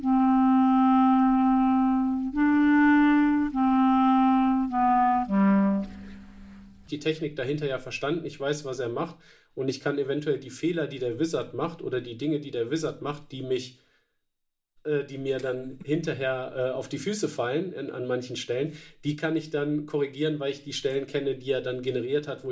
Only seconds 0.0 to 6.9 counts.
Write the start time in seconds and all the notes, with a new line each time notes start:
0.00 C4
2.33 D4
3.51 C4
4.68 B3
5.26 G3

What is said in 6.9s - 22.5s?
die Technik dahinter ja verstanden, ich weiß, was er macht und ich kann eventuell die Fehler, die der Wizard macht oder die Dinge, die der Wizard macht, die mich, äh, die mir dann hinterher äh, auf die Füße fallen in, an manchen Stellen, die kann ich dann korrigieren, weil ich die Stellen kenne, die er dann generiert hat, wo